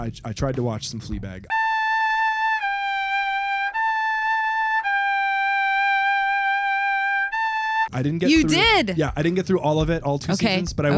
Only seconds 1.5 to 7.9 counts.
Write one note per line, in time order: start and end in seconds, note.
1.50 2.60 A5
2.60 3.71 G5
3.73 4.83 A5
4.83 7.31 G5
7.31 7.87 A5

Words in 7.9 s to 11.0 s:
I didn't get. You through, did? Yeah, I didn't get through all of it, all two Okay, seasons, but I okay.